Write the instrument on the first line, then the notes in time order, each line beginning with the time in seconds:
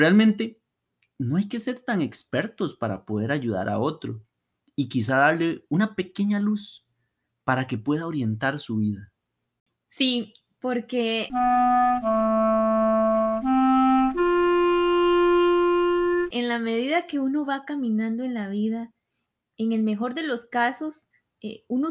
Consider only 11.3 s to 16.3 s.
clarinet
11.30 B3
12.00 A3
13.41 C4
14.14 F4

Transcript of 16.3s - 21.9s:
en la medida que uno va caminando en la vida, en el mejor de los casos, eh, uno